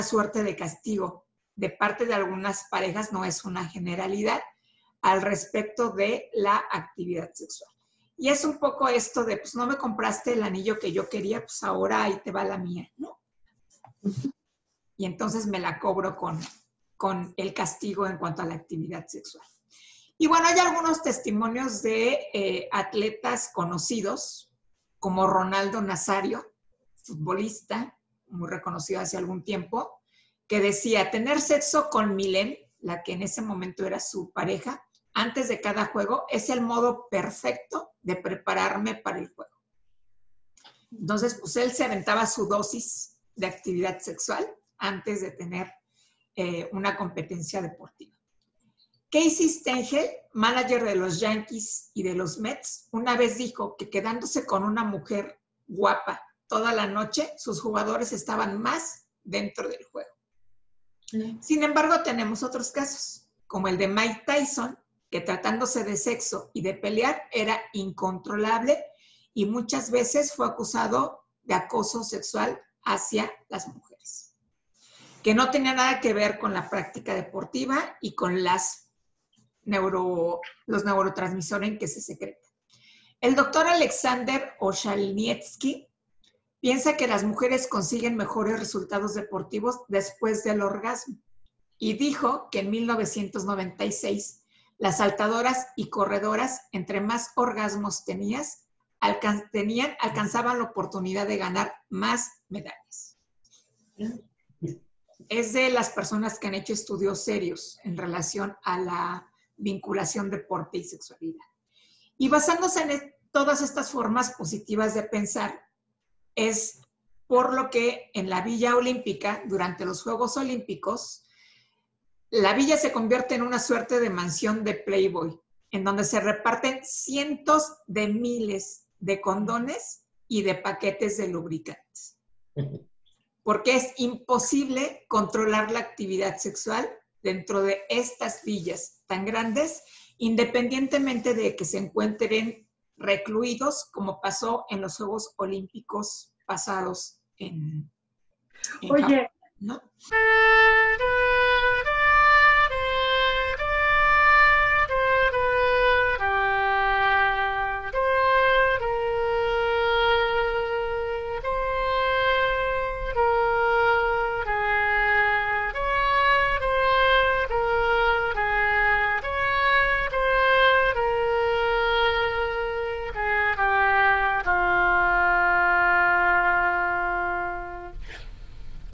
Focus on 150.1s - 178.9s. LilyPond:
\new Staff \with { instrumentName = "oboe" } { \time 4/4 \tempo 4 = 69 a'4 b'4 d''4 c''4 | d''4. c''8 b'4 g'4~ | g'4 c''4 ais'2~ | ais'4 c''2 ais'4~ |
ais'8 gis'4. cis''4 c''4 | ais'4 gis'4 cis''4 c''4 | ais'2~ ais'8 gis'8 g'4 | f'1 | }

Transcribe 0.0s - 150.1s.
suerte de castigo de parte de algunas parejas, no es una generalidad, al respecto de la actividad sexual. Y es un poco esto de, pues no me compraste el anillo que yo quería, pues ahora ahí te va la mía, ¿no? Y entonces me la cobro con, con el castigo en cuanto a la actividad sexual. Y bueno, hay algunos testimonios de eh, atletas conocidos, como Ronaldo Nazario, futbolista, muy reconocido hace algún tiempo, que decía, tener sexo con Milen, la que en ese momento era su pareja, antes de cada juego, es el modo perfecto de prepararme para el juego. Entonces, pues él se aventaba su dosis de actividad sexual antes de tener eh, una competencia deportiva. Casey Stengel, manager de los Yankees y de los Mets, una vez dijo que quedándose con una mujer guapa toda la noche, sus jugadores estaban más dentro del juego. Sin embargo, tenemos otros casos, como el de Mike Tyson, que tratándose de sexo y de pelear era incontrolable y muchas veces fue acusado de acoso sexual hacia las mujeres, que no tenía nada que ver con la práctica deportiva y con las neuro, los neurotransmisores en que se secreta. El doctor Alexander Oshalnietsky piensa que las mujeres consiguen mejores resultados deportivos después del orgasmo y dijo que en 1996 las saltadoras y corredoras, entre más orgasmos tenías, tenían, alcanzaban la oportunidad de ganar más medallas. Es de las personas que han hecho estudios serios en relación a la vinculación deporte y sexualidad. Y basándose en todas estas formas positivas de pensar, es por lo que en la Villa Olímpica, durante los Juegos Olímpicos, la villa se convierte en una suerte de mansión de Playboy, en donde se reparten cientos de miles de condones y de paquetes de lubricantes. Porque es imposible controlar la actividad sexual dentro de estas villas tan grandes, independientemente de que se encuentren recluidos, como pasó en los Juegos Olímpicos pasados en... Oye, ¿no?